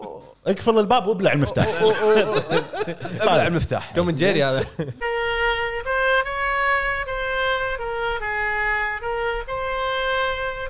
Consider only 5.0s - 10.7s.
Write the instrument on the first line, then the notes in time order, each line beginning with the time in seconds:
oboe
5.00 A#4
5.85 C5
6.24 C#5
7.06 C5
7.78 A#4
8.20 G#4
9.01 A#4
9.47 C5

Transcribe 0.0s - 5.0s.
اقفل الباب وابلع المفتاح. ابلع المفتاح. توم جيري هذا؟